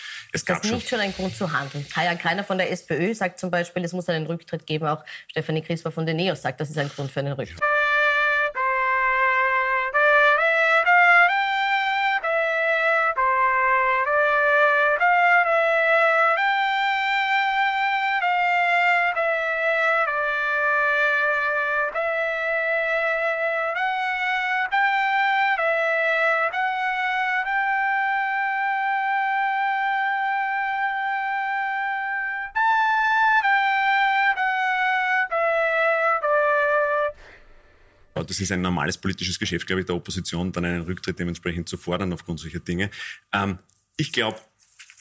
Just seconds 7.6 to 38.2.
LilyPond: \new Staff \with { instrumentName = "trumpet" } { \time 4/4 \tempo 4 = 65 d''4 c''4. d''8 e''8 f''8 | g''4 e''4 c''4 d''4 | f''8 e''4 g''2 f''8~ | f''8 e''4 d''2 e''8~ |
e''4. fis''4 g''4 e''8~ | e''8 fis''4 g''2~ g''8~ | g''2. a''4 | g''4 fis''4 e''4 d''4 | }